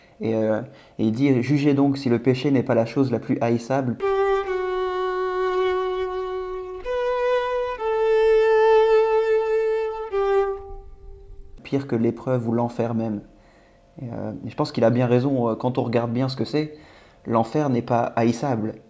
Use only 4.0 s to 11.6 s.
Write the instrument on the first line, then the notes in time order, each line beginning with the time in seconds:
violin
4.00 G4
4.46 F#4
6.85 B4
7.77 A4
10.10 G4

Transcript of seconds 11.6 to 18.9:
pire que l'épreuve ou l'enfer même. Et, je pense qu'il a bien raison quand on regarde bien ce que c'est. L'enfer n'est pas haïssable.